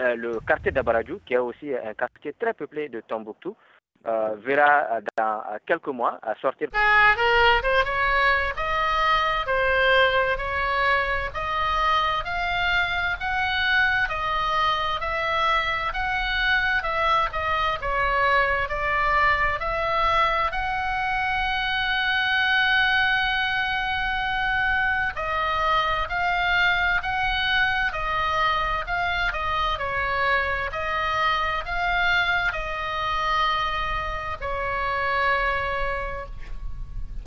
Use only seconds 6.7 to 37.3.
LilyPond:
\new Staff \with { instrumentName = "oboe" } { \time 4/4 \tempo 4 = 65 gis'8 ais'8 c''16 cis''8. dis''4 c''4 | cis''4 dis''4 f''4 fis''4 | dis''4 e''4 fis''4 e''8 dis''8 | cis''4 d''4 e''4 fis''4~ |
fis''1 | dis''4 f''4 fis''4 dis''4 | f''8 dis''8 cis''4 dis''4 f''4 | dis''2 cis''2 | }